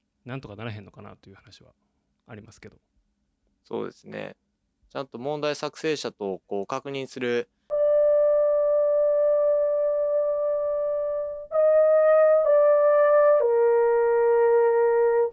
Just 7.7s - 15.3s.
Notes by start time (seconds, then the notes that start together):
7.70 D5
11.51 D#5
12.45 D5
13.40 A#4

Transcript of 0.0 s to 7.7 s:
なんとかならへんのかなという話はありますけどそうですね。ちゃんと問題作成者とこう確認する、